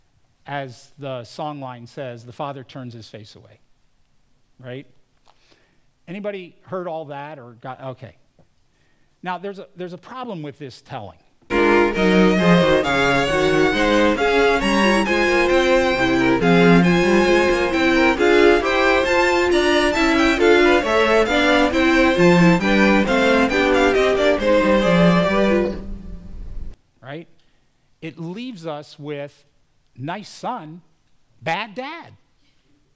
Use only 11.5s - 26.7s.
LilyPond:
<<
  \new Staff \with { instrumentName = "violin" } { \time 4/4 \tempo 4 = 135 ais'4 dis''2 f''4 | fis''2 f''4 ais''4 | gis''4 g''2 f''4 | gis''2 g''4 f''4 |
g''4 a''4 ais''4 a''8 g''8 | f''4 e''4 f''4 g''4 | a''4 g''4 f''4 g''8 f''8 | dis''8 d''8 c''4 d''2 | }
  \new Staff \with { instrumentName = "violin" } { \time 4/4 f'4 ais'4 c''4 cis''4~ | cis''4 c''4 gis'4 cis''4 | c''2~ c''8 ais'8 gis'4 | c''2~ c''8 ais'8 gis'4 |
c''2 d''4 e''4 | a'8 b'8 cis''4 d''4 c''4~ | c''4 b'4 c''4 g'4~ | g'4 c''2 b'4 | }
  \new Staff \with { instrumentName = "viola" } { \time 4/4 d'4 dis'4 gis'8 fis'8 gis'4 | fis'4 dis'4 cis'4. f'16 e'16 | f'2 e'4 c'4 | f'2 e'4 f'4 |
g'4 f'2 e'4 | f'4 a'4 d'4 e'4 | f'8 e'8 d'4 c'4 d'4 | c'8 d'8 dis'4 gis'4 g'8 f'8 | }
  \new Staff \with { instrumentName = "cello" } { \time 4/4 gis4 fis4 f8 dis8 cis4 | dis4 gis4 cis'4 g4 | gis8 ais8 c'4 c4 f4~ | f8 g8 gis8 ais8 c'4 d'4 |
e'4 f'4 d'4 cis'4 | d'4 a4 b4 c'4 | f4 g4 a4 b4 | c'8 ais8 gis8 g8 f4 g4 | }
>>